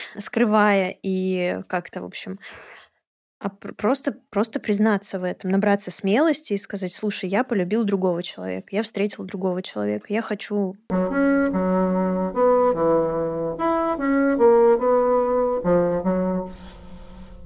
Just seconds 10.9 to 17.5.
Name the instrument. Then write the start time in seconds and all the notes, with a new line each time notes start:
bassoon
10.90 F#3
11.09 C#4
11.52 F#3
12.33 B3
12.74 E3
13.58 E4
13.97 C#4
14.37 A#3
14.78 B3
15.64 F3
16.03 F#3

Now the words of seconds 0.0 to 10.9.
скрывая и как-то, в общем, а пр- просто, просто признаться в этом, набраться смелости и сказать, слушай, я полюбил другого человека, я встретил другого человека, я хочу